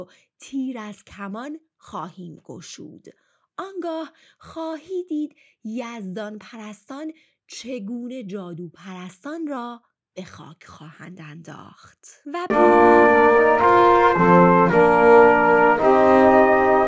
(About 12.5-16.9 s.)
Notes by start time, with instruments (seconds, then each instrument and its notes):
12.50 double bass A#3, trombone D4, saxophone F4, trumpet D5
13.09 saxophone A#4
13.37 trombone D#4
13.59 trombone F4, double bass F4, trumpet C5
14.15 double bass F3, trombone C4, saxophone A4
14.69 double bass A#3, trombone D4, trumpet A#4, saxophone A#4
15.77 double bass C4, trombone D#4, saxophone G4, trumpet D#5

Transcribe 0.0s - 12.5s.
و تیر از کمان خواهیم گشود. آنگاه خواهی دید یزدان پرستان چگونه جادو پرستان را به خاک خواهند انداخت. و